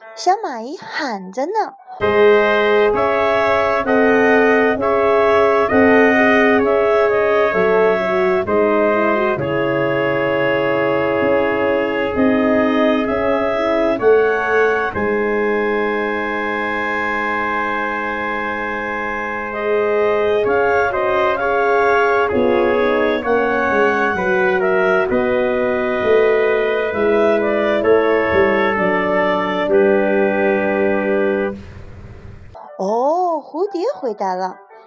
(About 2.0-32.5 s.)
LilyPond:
<<
  \new Staff \with { instrumentName = "clarinet" } { \time 4/4 \tempo 4 = 65 dis''4 e''4 fis''4 e''4 | fis''4 e''8 dis''8 e''4 dis''4 | cis''2. dis''4 | e''4 fis''4 gis''2~ |
gis''2. dis''4 | f''8 dis''8 f''4 cis''4 fis''4~ | fis''8 e''8 dis''2 e''8 d''8 | cis''4 d''4 b'2 | }
  \new Staff \with { instrumentName = "trumpet" } { \time 4/4 c''4 cis''4 dis''4 cis''4 | dis''4 cis''2 c''4 | gis'1~ | gis'4 cis''4 c''2~ |
c''1 | cis''8 c''8 cis''4 gis'4 cis''4 | b'8 ais'8 b'2. | a'2 g'2 | }
  \new Staff \with { instrumentName = "horn" } { \time 4/4 gis'2 a'4 gis'4 | a'8 gis'4. a'8 fis'8 dis'8 e'16 fis'16 | e'2. dis'4 | cis'8 e'8 a'4 dis'2~ |
dis'2. gis'4~ | gis'8 fis'8 gis'4 f'8 dis'8 cis'4 | fis'2. e'4~ | e'4 d'2. | }
  \new Staff \with { instrumentName = "tuba" } { \time 4/4 gis4 cis'4 c'4 cis'4 | c'4 cis'4 fis4 gis4 | cis2 cis'4 c'4 | cis'4 a4 gis2~ |
gis1 | cis'2 b4 ais8 gis8 | fis4 b4 a4 gis4 | a8 g8 fis4 g2 | }
>>